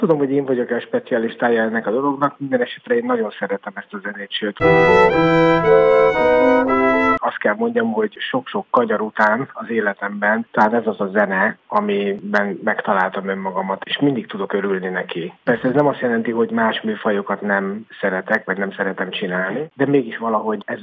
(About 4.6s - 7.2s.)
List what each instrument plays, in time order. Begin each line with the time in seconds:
4.60 tuba E3, trombone B3, horn G4, trumpet E5
4.86 tuba F#3, horn A4
5.09 tuba E3, trombone E4, horn B4, trumpet G5
5.62 tuba A3, horn C5, trumpet F#5
6.13 tuba B3, trombone D#4, horn B4
6.39 tuba C4
6.67 trombone E4, horn G4, trumpet E5
6.91 horn A4